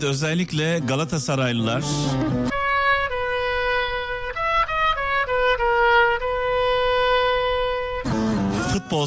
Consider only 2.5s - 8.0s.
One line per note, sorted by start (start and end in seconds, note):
2.50 3.09 C#5
3.09 4.33 B4
4.35 4.66 E5
4.67 4.95 D#5
4.95 5.26 C#5
5.27 5.58 B4
5.58 6.19 A#4
6.20 8.04 B4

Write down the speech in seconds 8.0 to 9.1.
futbol